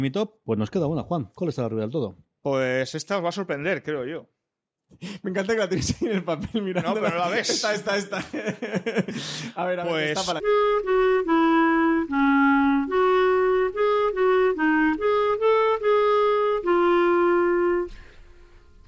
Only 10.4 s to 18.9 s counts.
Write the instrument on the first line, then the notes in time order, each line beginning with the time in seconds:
clarinet
10.40 G#4
10.83 F#4
11.24 E4
12.07 C#4
12.87 F#4
13.73 G#4
14.13 F#4
14.54 D#4
14.97 G#4
15.37 A4
15.80 G#4
16.63 F4